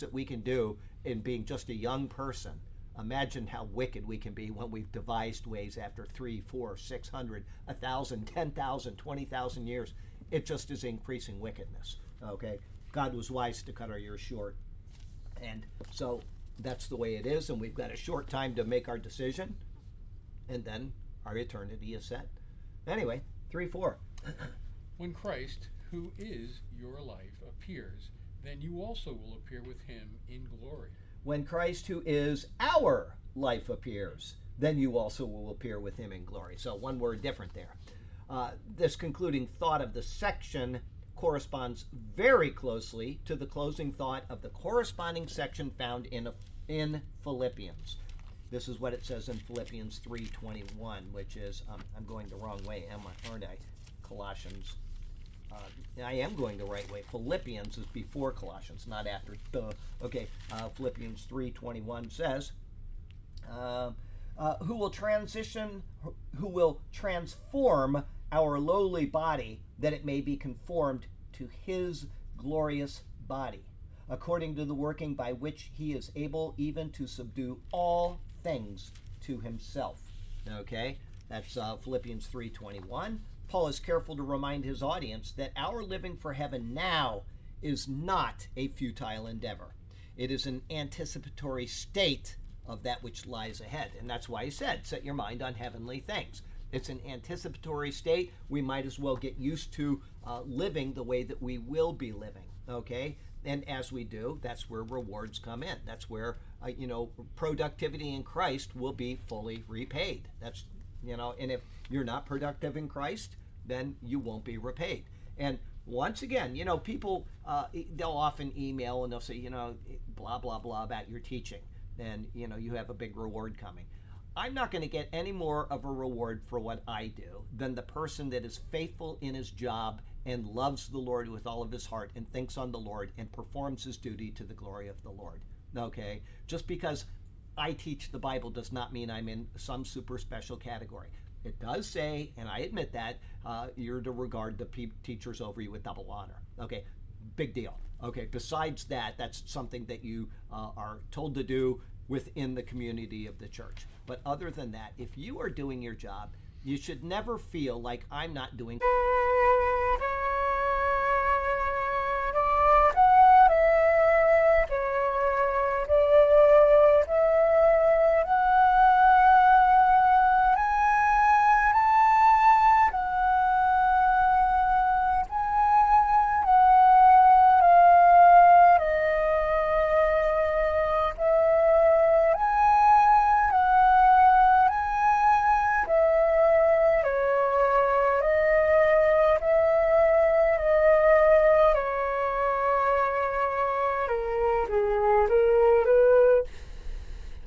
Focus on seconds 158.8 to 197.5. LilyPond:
\new Staff \with { instrumentName = "flute" } { \time 4/4 \tempo 4 = 51 b'4 cis''2 d''8 fis''8 | e''4 cis''4 d''4 e''4 | fis''2 gis''4 a''4 | fis''2 gis''4 fis''4 |
f''4 dis''2 e''4 | gis''4 fis''4 gis''4 e''4 | cis''4 dis''4 e''4 dis''4 | cis''2 ais'8 gis'8 ais'8 b'8 | }